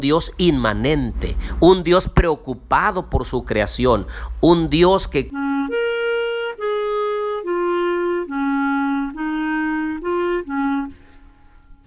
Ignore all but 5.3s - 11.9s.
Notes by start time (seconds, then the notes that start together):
5.30 C#4
5.68 A#4
6.58 G#4
7.43 F4
8.26 C#4
9.13 D#4
10.01 F4
10.44 C#4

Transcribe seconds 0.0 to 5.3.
Dios inmanente, un Dios preocupado por su creación, un Dios que